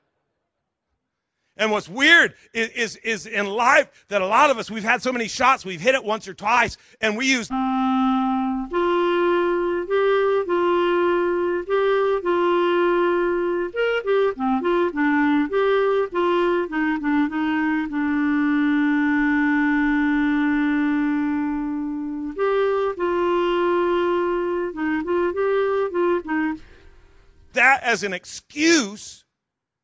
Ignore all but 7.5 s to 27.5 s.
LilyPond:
\new Staff \with { instrumentName = "clarinet" } { \time 4/4 \tempo 4 = 101 c'2 f'2 | g'4 f'2 g'4 | f'2~ f'8 ais'8 g'8 c'8 | f'8 d'4 g'4 f'4 dis'8 |
d'8 dis'4 d'2~ d'8~ | d'1~ | d'4 g'4 f'2~ | f'4 dis'8 f'8 g'4 f'8 dis'8 | }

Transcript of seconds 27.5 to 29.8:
that as an excuse